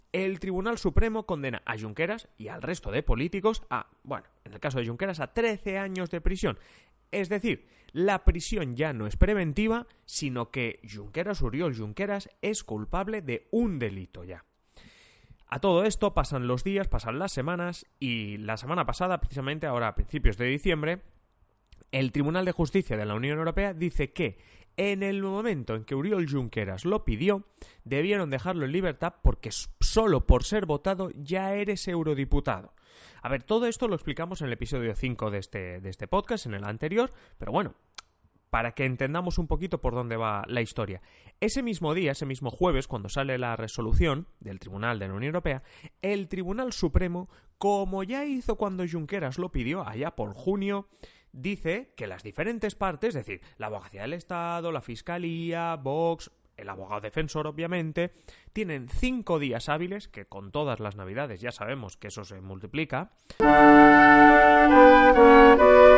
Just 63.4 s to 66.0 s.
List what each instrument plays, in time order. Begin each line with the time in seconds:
63.40 bassoon D3, clarinet D4, oboe A4, flute F#5
64.26 bassoon D4
64.68 bassoon B3, oboe B4, flute G5
65.12 bassoon A#3, clarinet C#4, oboe C#5, flute F#5
65.56 bassoon B3, clarinet F#4, oboe B4, flute D5